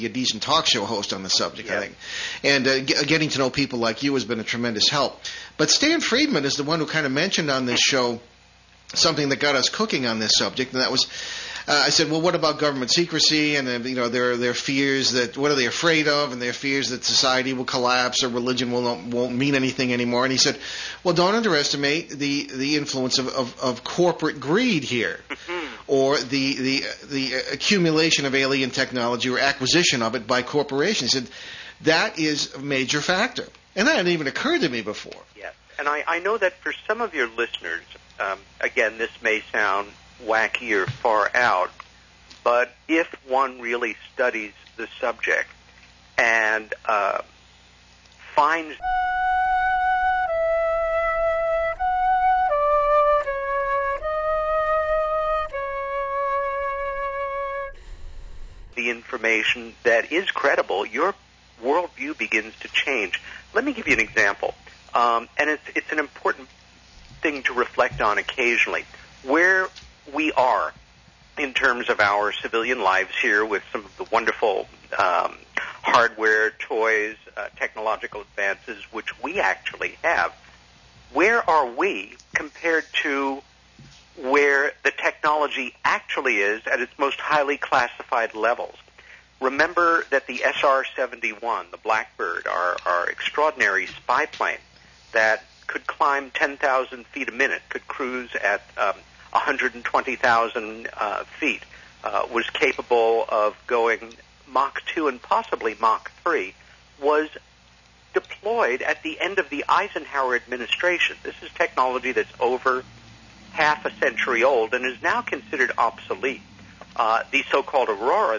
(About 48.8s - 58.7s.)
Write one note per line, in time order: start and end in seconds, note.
48.80 50.26 F#5
50.26 51.75 E5
51.77 52.49 F#5
52.49 53.23 D5
53.24 53.99 C#5
54.00 55.48 D#5
55.51 57.73 C#5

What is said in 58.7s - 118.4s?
the information that is credible, your worldview begins to change. Let me give you an example, um, and it's it's an important thing to reflect on occasionally. Where we are in terms of our civilian lives here with some of the wonderful um, hardware, toys, uh, technological advances which we actually have. Where are we compared to where the technology actually is at its most highly classified levels? Remember that the SR-71, the Blackbird, our, our extraordinary spy plane that could climb 10,000 feet a minute, could cruise at um, 120,000 uh, feet, uh, was capable of going Mach 2 and possibly Mach 3, was deployed at the end of the Eisenhower administration. This is technology that's over half a century old and is now considered obsolete. Uh, the so-called Aurora